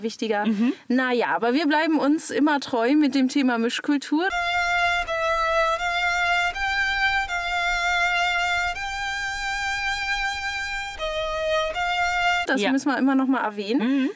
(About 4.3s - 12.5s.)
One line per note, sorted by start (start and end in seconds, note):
4.30 5.04 F5
5.07 5.78 E5
5.78 6.52 F5
6.54 7.27 G5
7.27 8.74 F5
8.74 10.97 G5
10.98 11.72 D#5
11.74 12.45 F5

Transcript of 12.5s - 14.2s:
Das ja. müssen wir immer noch mal erwähnen. Mhm.